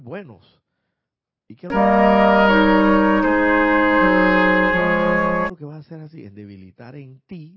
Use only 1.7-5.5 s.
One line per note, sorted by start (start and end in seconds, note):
1.70 3.23 G3
1.70 2.47 A#3
1.70 3.22 A#4
1.70 2.48 D#5
2.47 4.73 D#4
2.47 3.22 C#5
3.22 3.99 G#3
3.22 5.50 G#4
3.22 4.73 C5
4.00 4.72 F#3
4.72 5.48 F3
4.72 5.49 G#3
4.72 5.49 C#5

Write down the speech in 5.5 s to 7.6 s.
lo que va a hacer así? En debilitar en ti